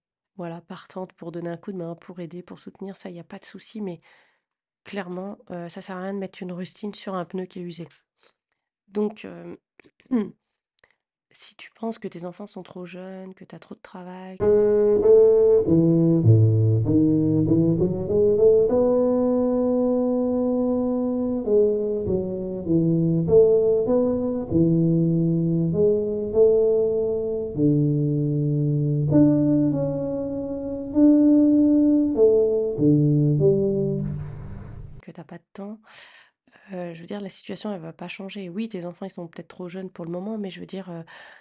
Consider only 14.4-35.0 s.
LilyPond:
\new Staff \with { instrumentName = "tuba" } { \time 4/4 \tempo 4 = 98 gis4 a4 e4 a,4 | dis4 e8 fis8 gis8 a8 b4~ | b2.~ b8 gis8~ | gis8 fis4 e4 a4 b8~ |
b8 e2 gis4 a8~ | a4. d2~ d8 | d'4 cis'2 d'4~ | d'4 a4 d4 g4 | }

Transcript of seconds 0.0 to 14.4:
voilà, partante pour donner un coup de main, pour aider, pour soutenir, ça il y a pas de souci, mais Clairement, ça sert à rien de mettre une rustine sur un pneu qui est usé. Donc, si tu penses que tes enfants sont trop jeunes, que tu as trop de travail,